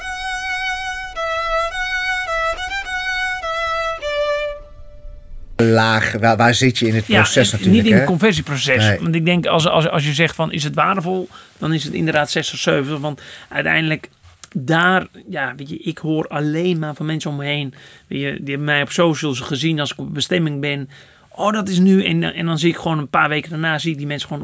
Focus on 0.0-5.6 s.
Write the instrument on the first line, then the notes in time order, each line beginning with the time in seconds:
violin
0.00 F#5
1.15 E5
1.70 F#5
2.26 E5
2.57 F#5
2.69 G5
2.85 F#5
3.41 E5
4.01 D5